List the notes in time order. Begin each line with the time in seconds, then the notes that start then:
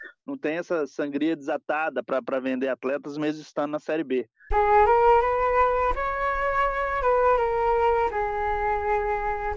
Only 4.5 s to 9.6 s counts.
4.51 G#4
4.86 A#4
5.21 B4
5.95 C#5
7.02 B4
7.37 A#4
8.10 G#4